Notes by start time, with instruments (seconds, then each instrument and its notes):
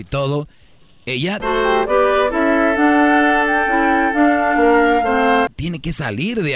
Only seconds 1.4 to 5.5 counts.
1.40 bassoon A3, clarinet F#4, flute A4, oboe C5
1.63 flute G4
1.86 bassoon B3, clarinet G4, oboe B4, flute D5
2.29 bassoon C#4, clarinet E4, oboe A4, flute E5
2.75 clarinet D4, bassoon D4, flute F#5
3.47 flute G5
3.66 bassoon C#4, clarinet E4
4.13 clarinet D4, bassoon D4, flute F5
4.56 bassoon A#3, oboe A#4
5.01 bassoon A3, clarinet C4, oboe C5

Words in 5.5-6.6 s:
tiene que salir de